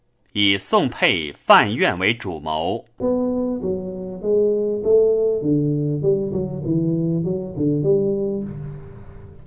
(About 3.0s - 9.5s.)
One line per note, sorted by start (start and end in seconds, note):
3.00 3.61 B3
3.61 4.21 F#3
4.21 4.82 G#3
4.83 5.41 A3
5.41 6.02 D3
6.02 6.32 G3
6.32 6.62 F#3
6.64 7.24 E3
7.24 7.54 F#3
7.57 7.82 D3
7.82 8.43 G3